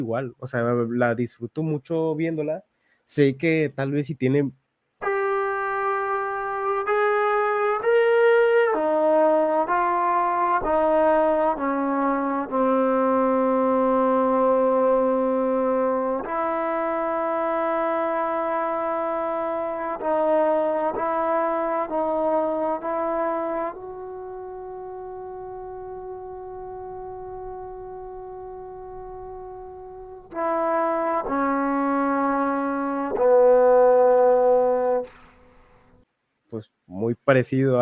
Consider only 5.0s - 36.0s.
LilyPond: \new Staff \with { instrumentName = "trombone" } { \time 4/4 \tempo 4 = 64 g'2 gis'4 ais'4 | dis'4 f'4 dis'4 cis'4 | c'1 | e'1 |
dis'4 e'4 dis'4 e'4 | fis'1~ | fis'2. e'4 | cis'2 b2 | }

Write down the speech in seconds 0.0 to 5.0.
igual, o sea, la disfruto mucho viéndola, sé que tal vez si tiene